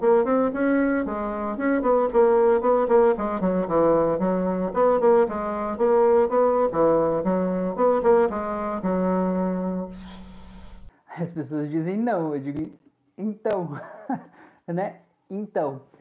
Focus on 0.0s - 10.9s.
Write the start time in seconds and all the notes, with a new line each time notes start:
0.00 A#3
0.24 C4
0.53 C#4
1.05 G#3
1.57 C#4
1.81 B3
2.12 A#3
2.61 B3
2.88 A#3
3.17 G#3
3.40 F#3
3.67 E3
4.19 F#3
4.73 B3
5.00 A#3
5.28 G#3
5.77 A#3
6.28 B3
6.72 E3
7.23 F#3
7.75 B3
8.02 A#3
8.29 G#3
8.82 F#3